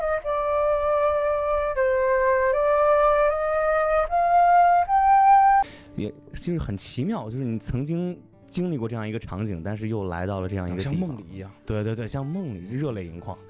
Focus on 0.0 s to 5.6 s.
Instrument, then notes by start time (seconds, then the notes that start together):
flute
0.00 D#5
0.23 D5
1.76 C5
2.53 D5
3.29 D#5
4.08 F5
4.86 G5